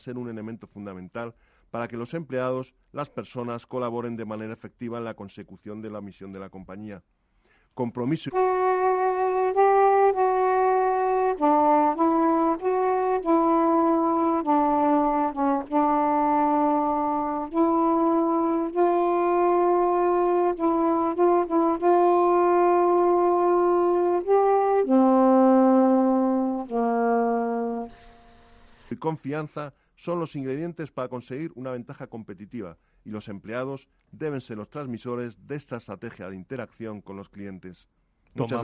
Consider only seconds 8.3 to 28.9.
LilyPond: \new Staff \with { instrumentName = "saxophone" } { \time 4/4 \tempo 4 = 98 fis'2 g'4 fis'4~ | fis'4 d'4 e'4 fis'4 | e'2 d'4. cis'8 | d'2. e'4~ |
e'4 f'2. | e'4 f'8 e'8 f'2~ | f'2 g'4 c'4~ | c'2 ais2 | }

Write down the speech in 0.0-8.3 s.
ser un elemento fundamental para que los empleados, las personas, colaboren de manera efectiva en la consecución de la misión de la compañía. Compromiso